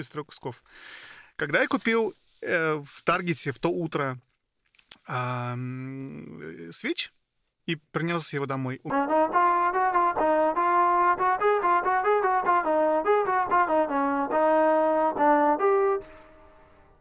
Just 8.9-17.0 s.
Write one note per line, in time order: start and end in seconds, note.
8.90 9.08 C#4
9.08 9.29 D#4
9.32 9.73 F4
9.73 9.93 F#4
9.93 10.14 F4
10.19 10.55 D#4
10.55 11.18 F4
11.18 11.39 F#4
11.40 11.61 G#4
11.62 11.83 F4
11.84 12.04 F#4
12.04 12.23 G#4
12.23 12.43 F#4
12.45 12.64 F4
12.64 13.04 D#4
13.04 13.25 G#4
13.26 13.47 F#4
13.50 13.67 F4
13.67 13.88 D#4
13.88 14.30 C#4
14.31 15.15 D#4
15.17 15.59 D4
15.59 16.01 G4